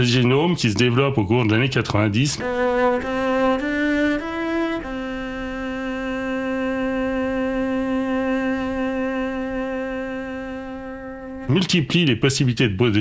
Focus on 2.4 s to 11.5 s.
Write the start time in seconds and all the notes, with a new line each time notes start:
2.40 B3
3.02 C4
3.59 D4
4.20 E4
4.83 C4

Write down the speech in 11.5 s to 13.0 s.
multiplie les possibilités de,